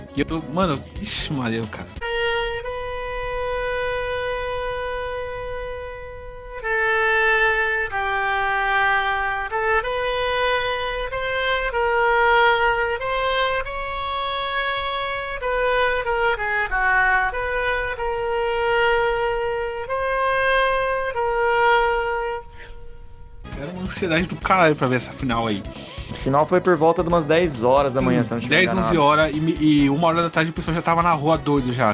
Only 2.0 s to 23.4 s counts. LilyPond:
\new Staff \with { instrumentName = "oboe" } { \time 4/4 \tempo 4 = 94 ais'4 b'2.~ | b'2.~ b'16 a'8.~ | a'4~ a'16 g'2~ g'8 a'16~ | a'16 b'2 c''4 ais'8.~ |
ais'4~ ais'16 c''4 cis''4.~ cis''16~ | cis''4 b'4 ais'8 gis'8 fis'4 | b'4 ais'2. | c''2 ais'2 | }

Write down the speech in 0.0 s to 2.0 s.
E eu, mano, ixi, Maria, cara.